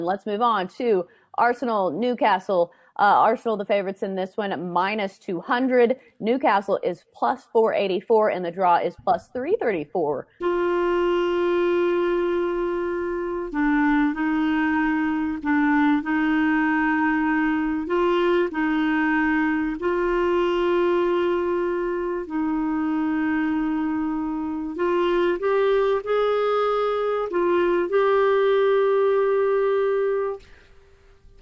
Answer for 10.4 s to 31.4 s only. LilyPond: \new Staff \with { instrumentName = "clarinet" } { \time 4/4 \tempo 4 = 96 f'1~ | f'4 d'4 dis'2 | d'4 dis'2. | f'4 dis'2 f'4~ |
f'2. dis'4~ | dis'2. f'4 | g'4 gis'2 f'4 | g'1 | }